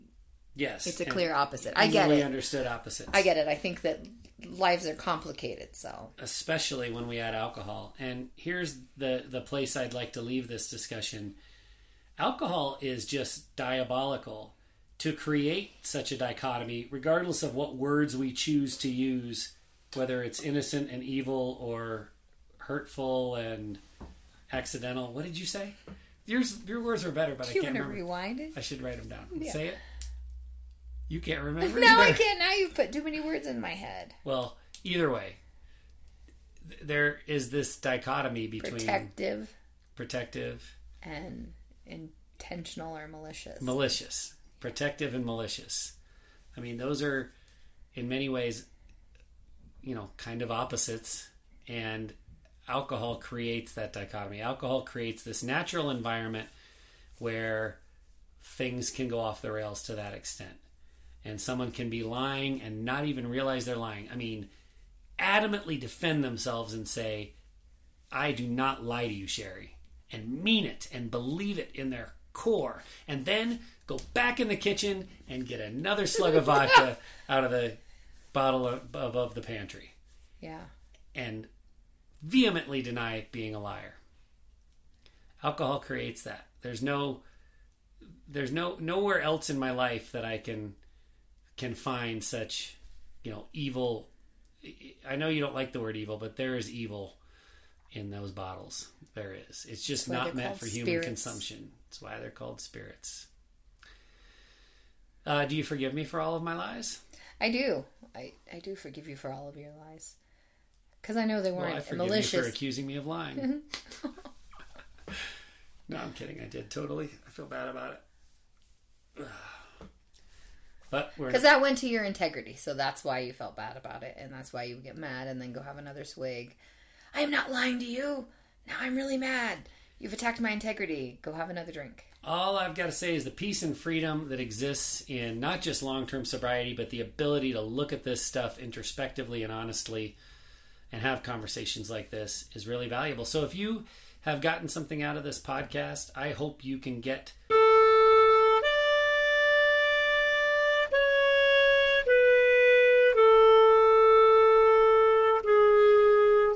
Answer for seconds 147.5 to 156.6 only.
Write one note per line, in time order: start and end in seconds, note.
147.50 148.62 A4
148.62 150.88 D5
150.91 152.04 C#5
152.05 153.14 B4
153.14 155.41 A4
155.43 156.56 G#4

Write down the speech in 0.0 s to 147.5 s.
Yes, It's a clear opposite. I get it. Understood opposites. I get it. I think that lives are complicated. So especially when we add alcohol. And here's the the place I'd like to leave this discussion. Alcohol is just diabolical to create such a dichotomy, regardless of what words we choose to use, whether it's innocent and evil or hurtful and accidental. What did you say? Yours, your words are better, but I can't want to remember. rewind it? I should write them down. Yeah. Say it. You can't remember. No, I can't. Now you've put too many words in my head. Well, either way, th- there is this dichotomy between Protective protective, and intentional or malicious. malicious, protective and malicious. I mean, those are in many ways, you know, kind of opposites. And alcohol creates that dichotomy. Alcohol creates this natural environment where things can go off the rails to that extent. And someone can be lying and not even realize they're lying. I mean, adamantly defend themselves and say, I do not lie to you, Sherry, and mean it and believe it in their core, and then go back in the kitchen and get another slug of vodka out of the bottle above the pantry yeah. and vehemently deny being a liar. Alcohol creates that. There's no there's no nowhere else in my life that I can can find such, you know, evil I know you don't like the word evil, but there is evil in those bottles. There is. It's just not meant for human spirits. consumption. That's why they're called spirits. Uh, do you forgive me for all of my lies? I do. I, I do forgive you for all of your lies. Because I know they Well, weren't you malicious. for accusing me of lying. no, I'm kidding. I did totally. I feel bad about it. But Because that went to your integrity, so that's why you felt bad about it, and that's why you would get mad and then go have another swig. I am not lying to you. Now I'm really mad. You've attacked my integrity. Go have another drink. all I've got to say is the peace and freedom that exists in not just long-term sobriety, but the ability to look at this stuff introspectively and honestly, and have conversations like this is really valuable. So if you have gotten something out of this podcast, I hope you can get